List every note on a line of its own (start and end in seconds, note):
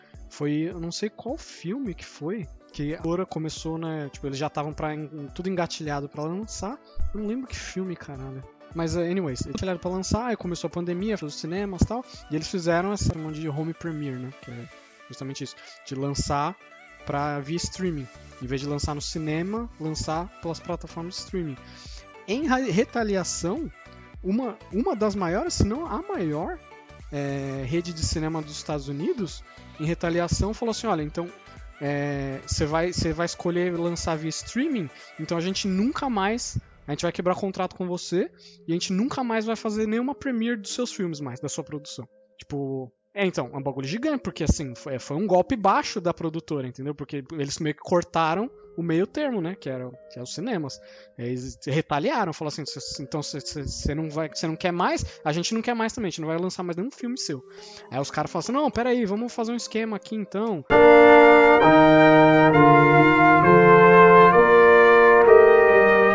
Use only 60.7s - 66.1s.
60.70 61.60 A#3
60.70 61.61 D4
60.70 63.43 A#4
60.70 61.60 F5
61.60 62.51 D#3
61.60 62.54 D#4
61.60 62.51 G5
62.51 62.95 D3
62.51 65.26 F4
62.51 63.42 F5
62.95 63.40 D#3
63.42 64.33 F3
63.42 64.32 A4
63.42 64.32 C5
64.32 65.24 A#3
64.32 66.14 A#4
64.32 65.23 D5
65.24 65.69 A3
65.24 66.14 G4
65.24 66.14 D#5
65.69 66.14 G3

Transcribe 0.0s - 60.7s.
Foi. Eu não sei qual filme que foi. Que agora começou, né? Tipo, eles já estavam en- tudo engatilhado pra lançar. Eu não lembro que filme, caralho. Mas, uh, anyways, eles engatilhado pra lançar, aí começou a pandemia, foi os cinemas e tal. E eles fizeram essa chamam de home premiere, né? Que é justamente isso. De lançar pra via streaming. Em vez de lançar no cinema, lançar pelas plataformas de streaming. Em retaliação, uma, uma das maiores, se não a maior, é, rede de cinema dos Estados Unidos, em retaliação, falou assim: olha, então é, você vai, você vai escolher lançar via streaming, então a gente nunca mais. A gente vai quebrar contrato com você e a gente nunca mais vai fazer nenhuma premiere dos seus filmes mais, da sua produção. Tipo. É, então, é um bagulho gigante, porque assim, foi, foi um golpe baixo da produtora, entendeu? Porque eles meio que cortaram o meio termo, né? Que era, que era os cinemas. Eles retaliaram, falaram assim, "Cê- então você não vai, você não quer mais, a gente não quer mais também, a gente não vai lançar mais nenhum filme seu. Aí os caras falaram assim, não, peraí, vamos fazer um esquema aqui então.